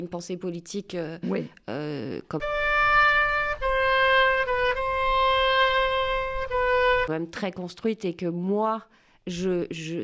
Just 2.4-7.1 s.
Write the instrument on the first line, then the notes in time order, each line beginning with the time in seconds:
oboe
2.40 D5
3.61 C5
4.46 B4
4.74 C5
6.50 B4